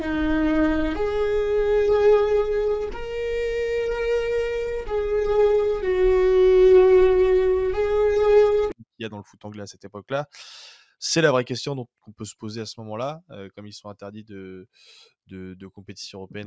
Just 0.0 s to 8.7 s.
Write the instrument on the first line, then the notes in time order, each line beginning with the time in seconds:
viola
0.00 D#4
0.95 G#4
2.92 A#4
4.86 G#4
5.82 F#4
7.73 G#4